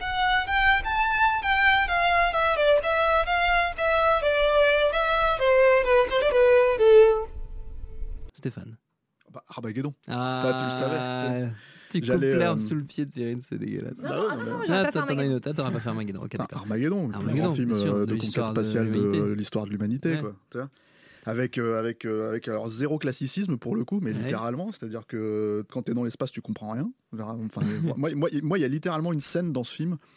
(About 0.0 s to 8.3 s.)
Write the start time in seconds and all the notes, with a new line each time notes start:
0.00 F#5
0.47 G5
0.84 A5
1.42 G5
1.87 F5
2.32 E5
2.56 D5
2.83 E5
3.26 F5
3.77 E5
4.21 D5
4.92 E5
5.39 C5
5.84 B4
6.10 C5
6.21 D5
6.31 B4
6.78 A4